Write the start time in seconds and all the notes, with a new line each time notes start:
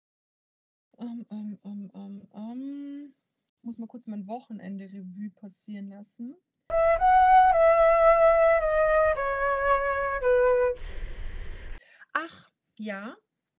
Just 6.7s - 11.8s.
6.70 E5
6.98 F#5
7.52 E5
8.60 D#5
9.15 C#5
10.21 B4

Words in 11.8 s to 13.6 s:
Ach, ja.